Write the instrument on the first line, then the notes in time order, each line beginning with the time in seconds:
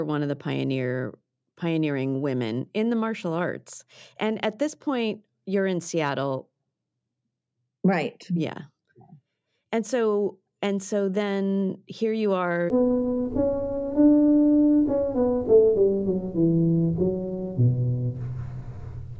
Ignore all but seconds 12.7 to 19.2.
tuba
12.70 B3
13.35 C#4
13.94 D4
14.88 C#4
15.14 B3
15.47 A3
15.75 G3
16.05 F#3
16.34 E3
16.98 F#3
17.57 B2